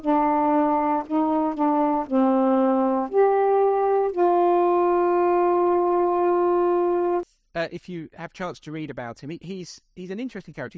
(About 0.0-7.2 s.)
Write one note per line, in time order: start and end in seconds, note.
0.00 1.03 D4
1.06 1.54 D#4
1.54 2.05 D4
2.06 3.09 C4
3.09 4.11 G4
4.11 7.21 F4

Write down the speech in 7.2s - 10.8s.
uh, if you have chance to read about him, he, he's he's an interesting character.